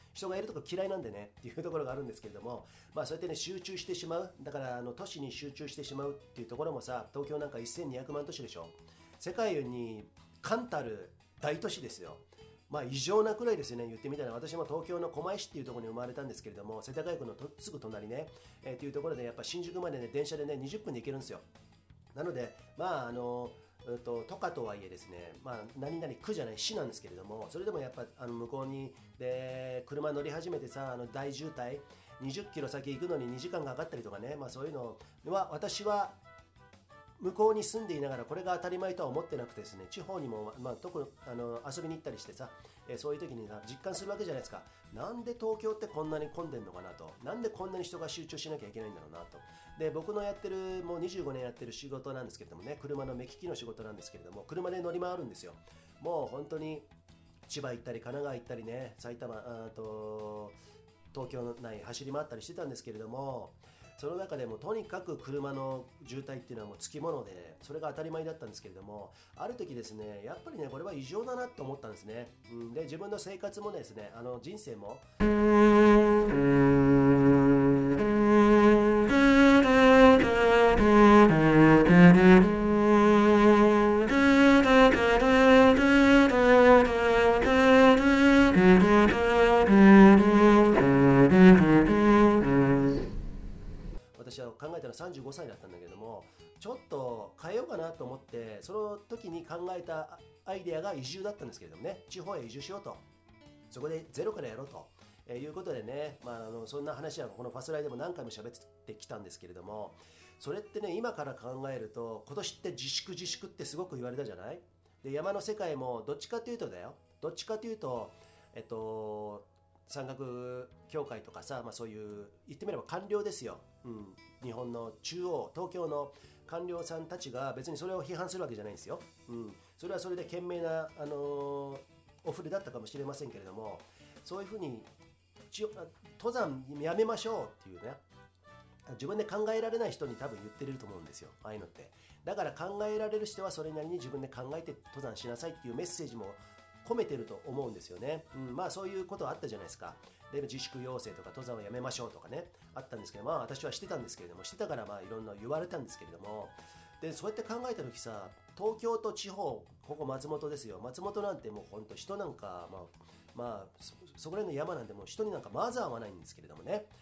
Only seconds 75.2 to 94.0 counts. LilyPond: \new Staff \with { instrumentName = "cello" } { \time 4/4 \tempo 4 = 108 gis2 cis2~ | cis4 gis2 cis'4 | c'4 ais4 gis4 dis4 | f8 fis8 gis2. |
cis'4 c'8 ais8 c'4 cis'4 | b4 ais4 c'4 cis'4 | fis8 gis8 ais4 g4 gis4 | cis4 fis8 dis8 gis4 cis4 | }